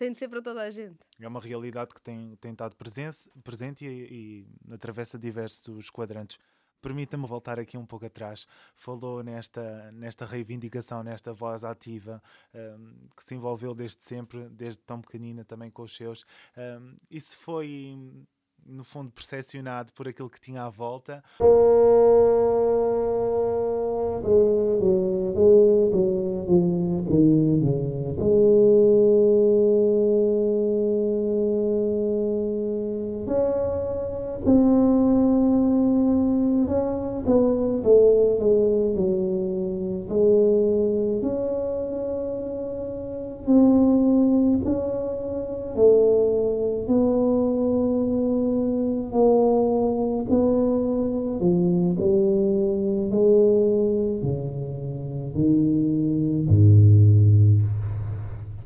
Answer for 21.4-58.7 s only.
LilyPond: \new Staff \with { instrumentName = "tuba" } { \time 4/4 \tempo 4 = 53 ais2~ ais8 gis8 fis8 gis8 | fis8 f8 dis8 cis8 gis2~ | gis2~ gis8 cis'4 c'8~ | c'4. cis'8 b8 a8 gis8 fis8~ |
fis8 gis4 cis'2 c'8~ | c'8 cis'4 a4 b4.~ | b8 ais4 b4 f8 g4 | gis4 cis4 dis4 gis,4 | }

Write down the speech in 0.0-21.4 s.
Tem de ser para toda a gente. É uma realidade que tem, tem estado presente, presente e, e atravessa diversos quadrantes. Permita-me voltar aqui um pouco atrás. Falou nesta, nesta reivindicação, nesta voz ativa um, que se envolveu desde sempre, desde tão pequenina também com os seus. Um, isso foi no fundo, percepcionado por aquilo que tinha à volta